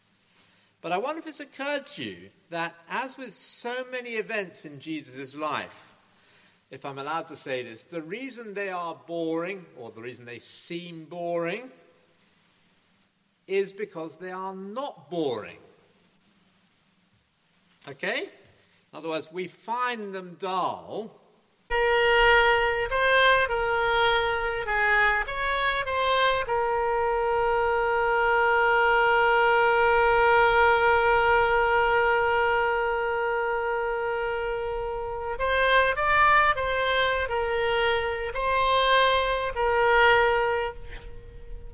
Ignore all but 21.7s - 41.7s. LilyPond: \new Staff \with { instrumentName = "oboe" } { \time 4/4 \tempo 4 = 101 ais'2 c''4 ais'4~ | ais'4 gis'4 cis''4 c''4 | ais'1~ | ais'1~ |
ais'1~ | ais'2. c''4 | d''4 c''4~ c''16 ais'4.~ ais'16 | c''2 ais'2 | }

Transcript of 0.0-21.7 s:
But I wonder if it's occurred to you that, as with so many events in Jesus' life, if I'm allowed to say this, the reason they are boring, or the reason they seem boring, is because they are not boring. Okay? In other words, we find them dull